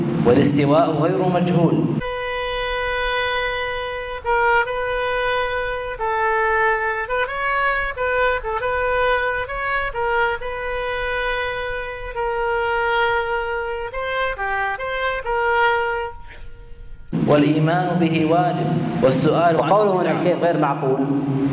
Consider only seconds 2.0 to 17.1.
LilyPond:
\new Staff \with { instrumentName = "oboe" } { \time 4/4 \tempo 4 = 136 b'1~ | b'4 ais'4 b'2~ | b'4 a'2~ a'8 b'8 | cis''4. b'4 a'8 b'4~ |
b'4 cis''4 ais'4 b'4~ | b'2. ais'4~ | ais'2. c''4 | g'4 c''4 ais'2 | }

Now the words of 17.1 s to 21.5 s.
والإيمان به واجب والسؤال وقوله هنا الكيف غير معقول